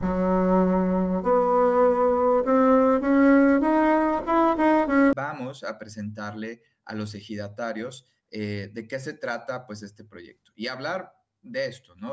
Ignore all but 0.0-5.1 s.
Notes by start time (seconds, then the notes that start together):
0.01 F#3
1.22 B3
2.44 C4
3.01 C#4
3.60 D#4
4.26 E4
4.57 D#4
4.87 C#4